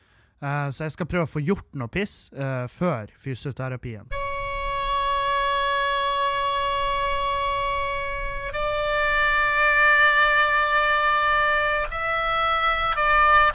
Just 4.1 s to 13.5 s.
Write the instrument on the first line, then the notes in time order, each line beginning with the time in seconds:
oboe
4.11 C#5
8.52 D5
11.90 E5
12.96 D5